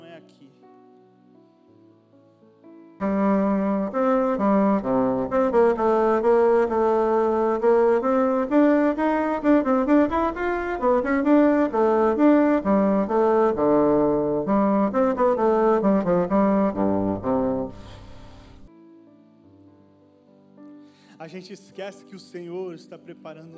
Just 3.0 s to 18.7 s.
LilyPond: \new Staff \with { instrumentName = "bassoon" } { \time 4/4 \tempo 4 = 131 g2 c'4 g4 | c4 c'8 ais8 a4 ais4 | a2 ais4 c'4 | d'4 dis'4 d'8 c'8 d'8 e'8 |
f'4 b8 cis'8 d'4 a4 | d'4 g4 a4 d4~ | d4 g4 c'8 b8 a4 | g8 f8 g4 g,4 c4 | }